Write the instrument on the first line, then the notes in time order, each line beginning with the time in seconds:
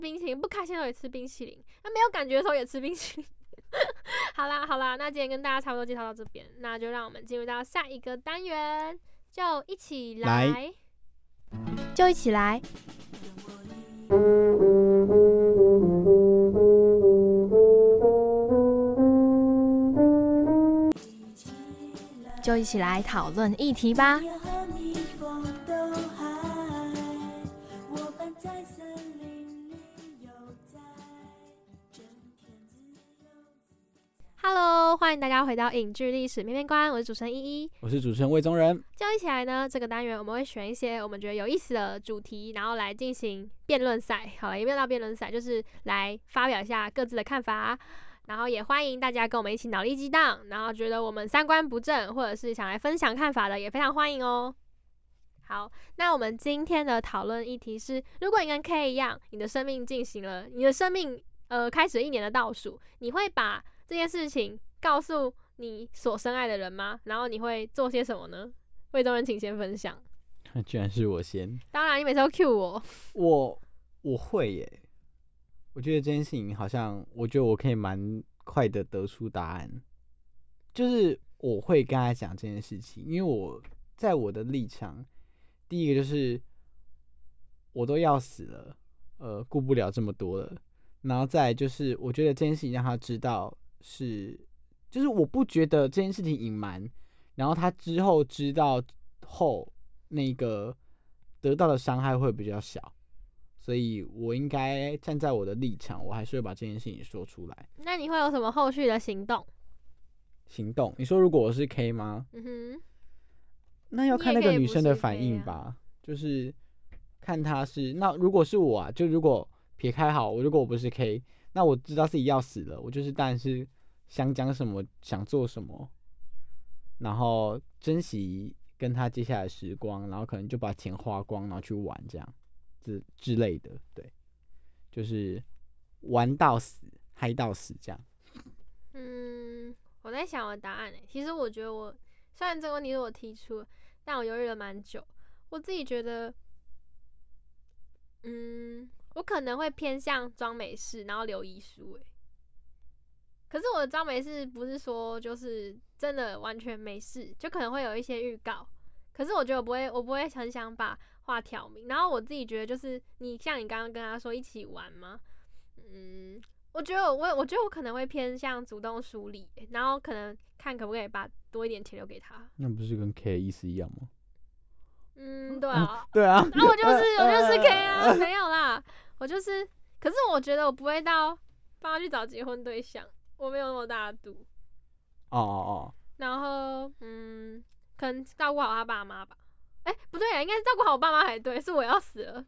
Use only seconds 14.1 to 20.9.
tuba
14.10 G#3
14.59 G3
15.08 G#3
15.56 G3
15.81 F3
16.04 G3
16.54 G#3
16.99 G3
17.51 A3
18.00 A#3
18.48 B3
18.96 C4
19.96 D4
20.45 D#4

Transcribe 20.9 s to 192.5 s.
就一起来讨论议题吧。Hello，欢迎大家回到影剧历史面面观，我是主持人依依。我是主持人魏宗仁。就一起来呢，这个单元我们会选一些我们觉得有意思的主题，然后来进行辩论赛。好了，也没有到辩论赛，就是来发表一下各自的看法。然后也欢迎大家跟我们一起脑力激荡，然后觉得我们三观不正，或者是想来分享看法的，也非常欢迎哦。好，那我们今天的讨论议题是：如果你跟 K 一样，你的生命进行了你的生命呃开始了一年的倒数，你会把这件事情告诉你所深爱的人吗？然后你会做些什么呢？魏宗仁，请先分享。居然是我先，当然，你每次都 cue 我， 我 我会耶。我觉得这件事情好像，我觉得我可以蛮快的得出答案，就是我会跟他讲这件事情，因为我在我的立场，第一个就是我都要死了，呃，顾不了这么多了，然后再就是我觉得这件事情让他知道是，就是我不觉得这件事情隐瞒，然后他之后知道后那个得到的伤害会比较小。所以我应该站在我的立场，我还是会把这件事情说出来。那你会有什么后续的行动？行动，你说如果我是 K 吗？嗯哼，那要看那个女生的反应吧，就是 看她是那如果是我啊，就如果撇开好，我如果我不是 K，那我知道自己要死了，我就是当然是 想讲什么想做什么，然后珍惜跟他接下来时光，然后可能就把钱花光，然后去玩这样之之类的，对，就是玩到死，嗨到死这样。嗯，我在想我的答案诶。其实我觉得我虽然这个问题是我提出，但我犹豫了蛮久。我自己觉得，嗯，我可能会偏向装没事，然后留遗书诶。可是我的装没事不是说就是真的完全没事，就可能会有一些预告。可是我觉得我不会，我不会很想把话挑明。然后我自己觉得就是你像你刚刚跟他说一起玩吗？嗯，我觉得我我我觉得我可能会偏向主动梳理，然后可能看可不可以把多一点钱留给他。那不是跟 K 的意思一样吗？嗯，对啊， 对啊， 然后我就是 我就是 K 啊，没有啦，我就是，可是我觉得我不会到帮他去找结婚对象，我没有那么大的度。哦哦哦，然后，嗯，可能照顾好他爸妈吧。哎、不对啊，应该是照顾好我爸妈才对，是我要死了。